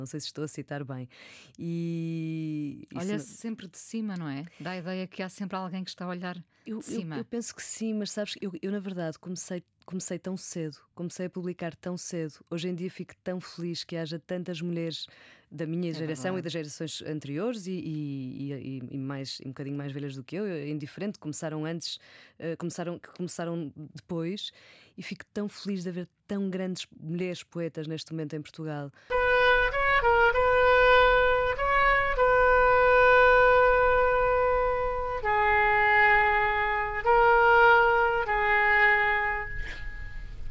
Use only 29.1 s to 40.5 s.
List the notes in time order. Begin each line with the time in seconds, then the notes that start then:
29.10 B4
29.72 C#5
30.02 A#4
30.33 B4
31.57 C#5
32.17 B4
35.22 G#4
37.04 A#4
38.26 G#4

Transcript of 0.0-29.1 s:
Não sei se estou a citar bem. E. Olha-se não... sempre de cima, não é? Dá a ideia que há sempre alguém que está a olhar eu, de cima. Eu, eu penso que sim, mas sabes, eu, eu na verdade comecei comecei tão cedo, comecei a publicar tão cedo. Hoje em dia fico tão feliz que haja tantas mulheres da minha é geração verdade. e das gerações anteriores e, e, e, e, mais um bocadinho mais velhas do que eu, indiferente, começaram antes, uh, começaram, começaram depois, e fico tão feliz de haver tão grandes mulheres poetas neste momento em Portugal